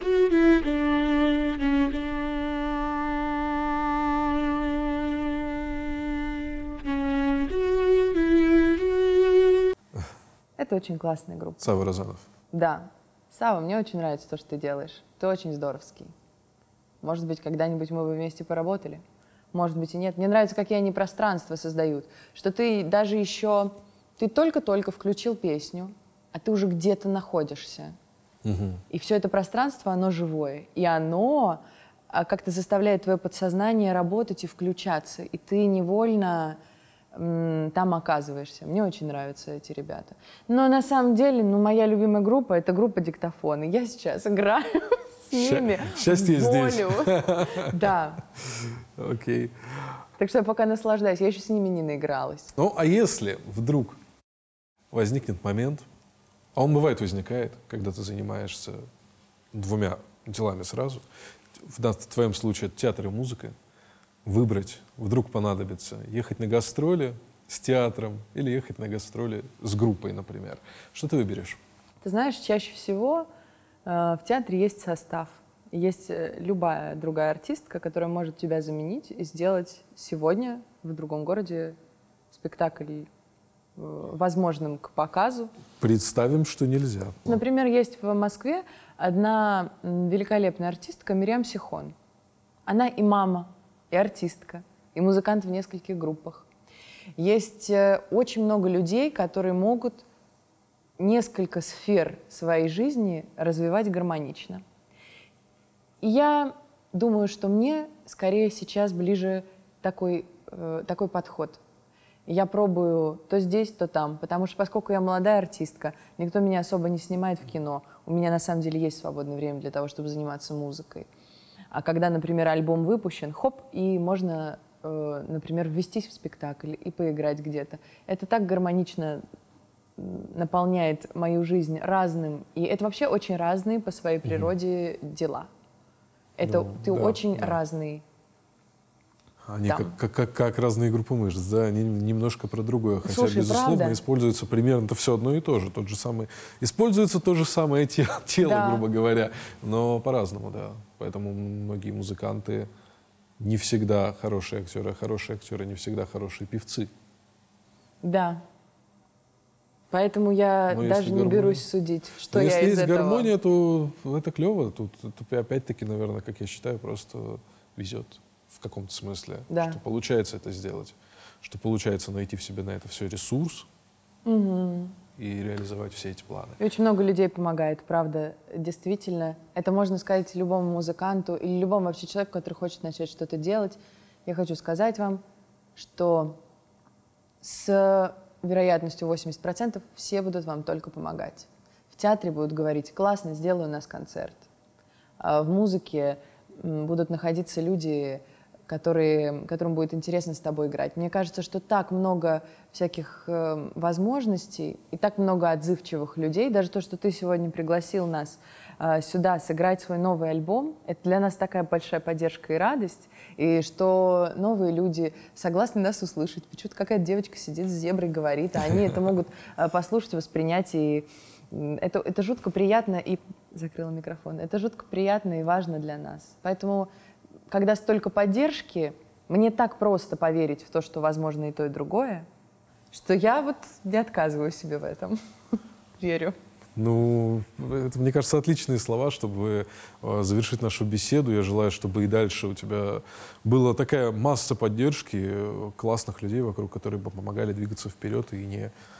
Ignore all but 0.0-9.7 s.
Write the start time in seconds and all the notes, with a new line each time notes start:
0.01 F#4
0.30 E4
0.64 D4
1.59 C#4
1.92 D4
6.84 C#4
7.50 F#4
8.14 E4
8.78 F#4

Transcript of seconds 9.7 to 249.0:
Это очень классная группа. Сава Розанов. Да. Сава, мне очень нравится то, что ты делаешь. Ты очень здоровский. Может быть, когда-нибудь мы бы вместе поработали? Может быть и нет. Мне нравится, какие они пространства создают. Что ты даже еще... Ты только-только включил песню, а ты уже где-то находишься. И все это пространство, оно живое. И оно а, как-то заставляет твое подсознание работать и включаться. И ты невольно там оказываешься. Мне очень нравятся эти ребята. Но на самом деле, ну, моя любимая группа— это группа «Диктофон». И я сейчас играю с ними Счастье здесь. Да. Окей. Так что я пока наслаждаюсь. Я еще с ними не наигралась. Ну, а если вдруг возникнет момент, а он бывает возникает, когда ты занимаешься двумя делами сразу, в твоем случае это театр и музыка, выбрать вдруг понадобится ехать на гастроли с театром или ехать на гастроли с группой, например. Что ты выберешь? Ты знаешь, чаще всего э, в театре есть состав. Есть э, любая другая артистка, которая может тебя заменить и сделать сегодня в другом городе спектакль э, возможным к показу. Представим, что нельзя. Например, есть в Москве одна великолепная артистка Мириам Сихон. Она и мама, и артистка, и музыкант в нескольких группах. Есть э, очень много людей, которые могут несколько сфер своей жизни развивать гармонично. И я думаю, что мне скорее сейчас ближе такой, э, такой подход. Я пробую то здесь, то там, потому что поскольку я молодая артистка, никто меня особо не снимает в кино. У меня на самом деле есть свободное время для того, чтобы заниматься музыкой. А когда, например, альбом выпущен, хоп, и можно, э, например, ввестись в спектакль и поиграть где-то. Это так гармонично наполняет мою жизнь разным. И это вообще очень разные по своей природе mm-hmm. дела. Это ну, ты да, очень да. разный. Они как, как, как, как разные группы мышц, да, они немножко про другое. Хотя, Слушай, безусловно, правда? используется примерно это все одно и то же. Тот же самый, используется то же самое тело, тело да. грубо говоря, но по-разному, да. Поэтому многие музыканты не всегда хорошие актеры, а хорошие актеры не всегда хорошие певцы. Да. Поэтому я Но даже не гармония... берусь судить, что если я из есть этого. гармония, то это клево. Тут это, опять-таки, наверное, как я считаю, просто везет в каком-то смысле, да. что получается это сделать, что получается найти в себе на это все ресурс, угу и реализовать все эти планы. И очень много людей помогает, правда, действительно. Это можно сказать любому музыканту или любому вообще человеку, который хочет начать что-то делать. Я хочу сказать вам, что с вероятностью 80% все будут вам только помогать. В театре будут говорить, классно, сделай у нас концерт. А в музыке будут находиться люди, которые, которым будет интересно с тобой играть. Мне кажется, что так много всяких э, возможностей и так много отзывчивых людей. Даже то, что ты сегодня пригласил нас э, сюда сыграть свой новый альбом, это для нас такая большая поддержка и радость. И что новые люди согласны нас услышать. Почему-то какая-то девочка сидит с зеброй говорит, а они это могут э, послушать, воспринять и это, это жутко приятно и закрыла микрофон. Это жутко приятно и важно для нас. Поэтому когда столько поддержки, мне так просто поверить в то, что возможно и то, и другое, что я вот не отказываю себе в этом. Верю. Ну, это, мне кажется, отличные слова, чтобы э, завершить нашу беседу. Я желаю, чтобы и дальше у тебя была такая масса поддержки, э, классных людей вокруг, которые бы помогали двигаться вперед и не